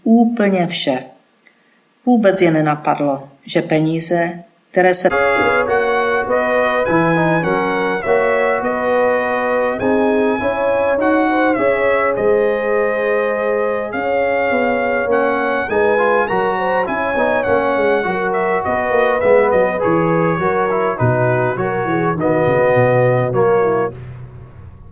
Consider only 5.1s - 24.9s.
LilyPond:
<<
  \new Staff \with { instrumentName = "trumpet" } { \time 4/4 \tempo 4 = 102 f''4 fis''4 dis''4 gis''4 | fis''4 e''4 dis''2 | gis''2 fis''4 e''4 | dis''2. f''4~ |
f''4 fis''4 gis''4 ais''4 | gis''4 fis''4. e''8 dis''4 | e''8 dis''8 cis''2 b'4 | cis''4 dis''2 cis''4 | }
  \new Staff \with { instrumentName = "horn" } { \time 4/4 cis''2 b'2 | ais'4 cis''4 b'2 | gis'4 cis''4. c''8 cis''4 | c''2. cis''4~ |
cis''2 b'4 ais'8 c''8 | cis''2 ais'4 b'4~ | b'2 ais'4 fis'4 | ais'8 gis'8 fis'2~ fis'8 e'8 | }
  \new Staff \with { instrumentName = "trombone" } { \time 4/4 gis'4 fis'2 e'8 dis'8 | cis'4 fis'2. | dis'4 e'4 fis'4 gis'4~ | gis'1~ |
gis'4 cis'4 dis'8 f'8 fis'4 | e'8 dis'8 cis'4 fis'2 | b4 gis'4 fis'8 e'8 dis'4 | fis'4 b2 ais4 | }
  \new Staff \with { instrumentName = "tuba" } { \time 4/4 cis'8 b8 ais4 b4 e4 | fis4 ais4 b2 | c'4 cis'4 dis'4 cis'4 | gis2. cis'4 |
b4 ais4 gis4 fis4 | cis'8 b8 ais8 gis8 fis4 b8 ais8 | gis8 fis8 e4 fis4 b,4 | fis8 e8 dis8 cis8 b,4 fis4 | }
>>